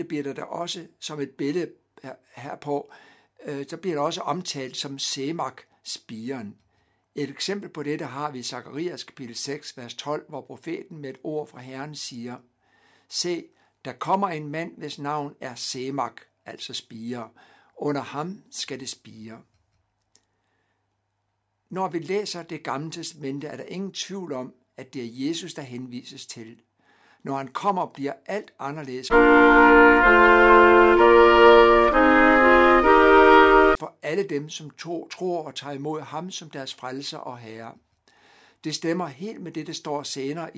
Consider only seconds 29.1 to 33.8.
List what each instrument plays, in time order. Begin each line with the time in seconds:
29.10 bassoon A#3, clarinet D4, oboe F4, flute A#4
30.02 bassoon A3, clarinet F4, flute C5
30.96 bassoon A#3, oboe A#4, flute D5
31.91 bassoon C4, clarinet D#4, oboe G#4, flute D#5
32.40 clarinet F4
32.82 bassoon D#4, clarinet G4, oboe A#4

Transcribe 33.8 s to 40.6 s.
for alle dem, som tror og tager imod ham som deres frelser og herre. Det stemmer helt med det, der står senere